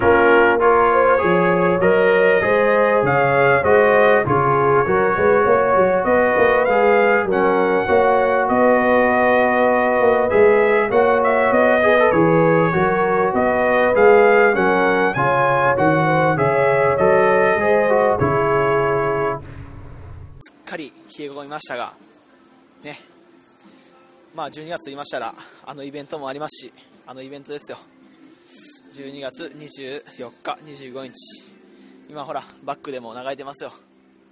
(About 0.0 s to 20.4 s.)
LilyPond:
<<
  \new Staff \with { instrumentName = "trumpet" } { \time 4/4 \tempo 4 = 99 ais'4 cis''2 dis''4~ | dis''4 f''4 dis''4 cis''4~ | cis''2 dis''4 f''4 | fis''2 dis''2~ |
dis''4 e''4 fis''8 e''8 dis''4 | cis''2 dis''4 f''4 | fis''4 gis''4 fis''4 e''4 | dis''2 cis''2 | }
  \new Staff \with { instrumentName = "horn" } { \time 4/4 f'4 ais'8 c''8 cis''2 | c''4 cis''4 c''4 gis'4 | ais'8 b'8 cis''4 b'2 | ais'4 cis''4 b'2~ |
b'2 cis''4. b'8~ | b'4 ais'4 b'2 | ais'4 cis''4. c''8 cis''4~ | cis''4 c''4 gis'2 | }
  \new Staff \with { instrumentName = "trombone" } { \time 4/4 cis'4 f'4 gis'4 ais'4 | gis'2 fis'4 f'4 | fis'2. gis'4 | cis'4 fis'2.~ |
fis'4 gis'4 fis'4. gis'16 a'16 | gis'4 fis'2 gis'4 | cis'4 f'4 fis'4 gis'4 | a'4 gis'8 fis'8 e'2 | }
  \new Staff \with { instrumentName = "tuba" } { \time 4/4 ais2 f4 fis4 | gis4 cis4 gis4 cis4 | fis8 gis8 ais8 fis8 b8 ais8 gis4 | fis4 ais4 b2~ |
b8 ais8 gis4 ais4 b4 | e4 fis4 b4 gis4 | fis4 cis4 dis4 cis4 | fis4 gis4 cis2 | }
>>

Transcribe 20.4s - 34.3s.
かり冷え込みましたがね。まあ12月と言いましたら あのイベントもありますしあのイベントですよ。12月24日25日。今ほらバックでも流れてますよ。